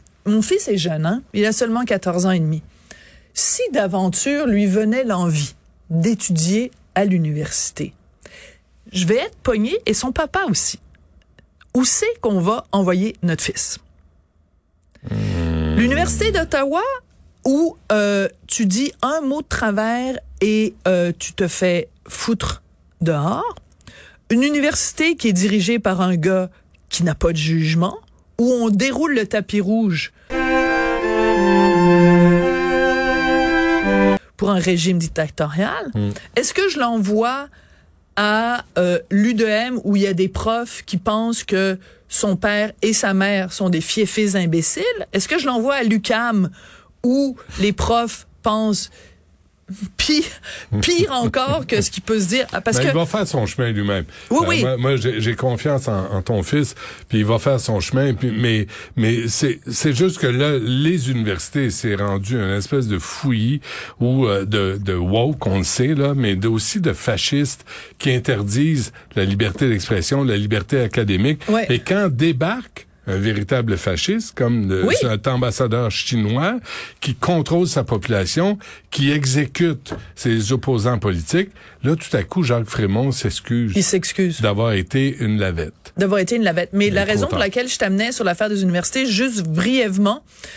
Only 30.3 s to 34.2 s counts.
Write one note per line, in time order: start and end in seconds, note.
30.30 30.65 C4
30.30 30.99 E4
30.30 33.83 C5
30.30 31.02 G5
30.66 31.02 A#3
30.99 31.35 A3
30.99 33.11 F4
30.99 32.41 A5
31.35 31.71 G3
31.73 32.41 F3
32.41 33.47 C4
32.41 34.17 G5
33.11 33.81 E4
33.49 33.82 E4
33.82 34.17 G3
33.82 34.17 D4
33.82 34.17 B4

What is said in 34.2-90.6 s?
pour un régime dictatorial. Est-ce que je l'envoie à euh, l'UDM où il y a des profs qui pensent que son père et sa mère sont des fiefés imbéciles? Est-ce que je l'envoie à l'UCAM où les profs pensent pire, pire encore que ce qui peut se dire? Parce Ben, que Il va faire son chemin lui-même. Oui, Euh, oui. Moi, moi, j'ai confiance en, en ton fils, puis il va faire son chemin. Puis, mais mais c'est c'est juste que là, les universités, c'est rendu une espèce de fouillis ou euh, de, de woke, on le sait, là, mais de- aussi de fascistes qui interdisent la liberté d'expression, la liberté académique. Ouais. Et quand débarque un véritable fasciste, comme le, Oui. cet ambassadeur chinois qui contrôle sa population, qui exécute ses opposants politiques, là, tout à coup, Jacques Frémont s'excuse il s'excuse. d'avoir été une lavette. d'avoir été une lavette. Mais Il la raison pour laquelle je t'amenais sur l'affaire des universités, juste brièvement,